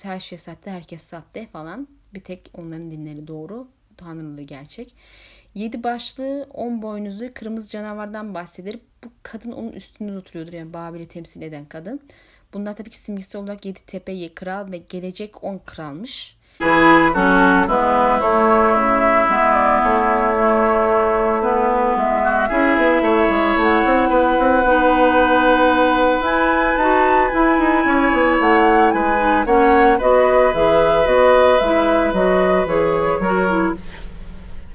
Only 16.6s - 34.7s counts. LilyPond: <<
  \new Staff \with { instrumentName = "flute" } { \time 4/4 \tempo 4 = 112 b'4 a'4 b'4 cis''4 | e''4. d''8 cis''2~ | cis''4 b'4 e''2~ | e''4 fis''2.~ |
fis''2 gis''4 a''4 | gis''2 fis''4 gis''4 | fis''4 dis''4 e''4 dis''4 | e''4 dis''4 cis''2 | }
  \new Staff \with { instrumentName = "oboe" } { \time 4/4 gis'4 fis'4 e'2~ | e'1~ | e'2~ e'8 fis'8 gis'4 | cis''2 b'2~ |
b'1~ | b'4 cis''2 b'4 | cis''4 b'2.~ | b'2. ais'4 | }
  \new Staff \with { instrumentName = "clarinet" } { \time 4/4 e'4 cis'4 b4 a4~ | a4 b2 a4~ | a4 b2 e'4~ | e'2. dis'4~ |
dis'2 e'4 fis'4 | e'2.~ e'8 dis'8 | cis'4 fis'4 gis'4 fis'4 | e'4 fis'4 gis'4 fis'8 e'8 | }
  \new Staff \with { instrumentName = "bassoon" } { \time 4/4 e4 fis4 gis4 a4 | cis4 gis4 a2~ | a2 gis4 cis'8 b8 | a8 gis8 a8 c'8 b8 c'8 b4~ |
b2 e'4 dis'4 | e'8 dis'8 cis'8 b8 a4 gis4 | ais4 b4 e4 b4 | gis4 fis4 e4 fis4 | }
>>